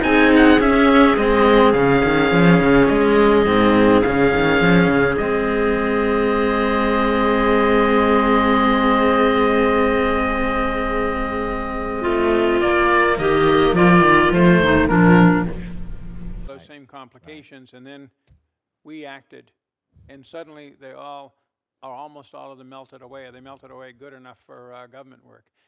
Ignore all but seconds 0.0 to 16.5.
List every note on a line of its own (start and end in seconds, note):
0.00 0.60 C4
0.00 0.57 D#4
0.00 12.01 G#4
0.00 0.31 G#5
0.36 0.60 F#5
0.59 1.16 C#4
0.59 1.17 C#4
0.59 1.16 E5
1.16 1.73 G#3
1.16 1.74 C4
1.16 1.72 D#5
1.72 2.01 C#3
1.72 3.46 C#4
1.72 2.86 F5
2.04 2.31 D#3
2.31 2.60 F3
2.60 2.88 C#3
2.87 3.45 G#3
2.87 4.01 D#5
3.45 4.02 G#2
3.45 4.03 C4
4.01 4.34 C#3
4.01 5.19 C#4
4.01 5.15 F5
4.35 4.61 D#3
4.61 4.87 F3
4.87 5.15 C#3
5.17 12.04 G#3
5.17 12.61 C4
5.17 12.60 D#5
12.01 12.60 A3
12.01 13.16 F4
12.60 13.17 A#3
12.60 14.33 A#3
12.60 13.17 D5
13.18 13.73 D#3
13.18 13.75 G4
13.18 13.75 D#5
13.73 14.00 F3
13.73 14.61 F4
13.73 14.32 D5
14.00 14.28 D#3
14.31 14.60 F3
14.31 14.89 A3
14.31 14.87 C5
14.61 14.89 D#2
14.61 14.88 D#4
14.87 15.48 A#2
14.87 15.46 F3
14.87 15.45 D4
14.87 15.45 A#4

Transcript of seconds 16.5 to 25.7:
those Right. same complications, and then we acted, and suddenly they all, or almost all of them melted away. They melted away good enough for uh, government work.